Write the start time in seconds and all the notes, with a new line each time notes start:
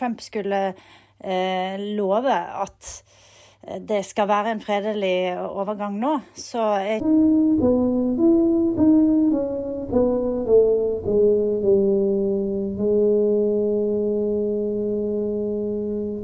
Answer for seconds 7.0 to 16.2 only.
7.00 D#4
7.60 B3
8.17 E4
8.77 D#4
9.30 C#4
9.92 B3
10.45 A3
11.05 G#3
11.62 G3
12.77 G#3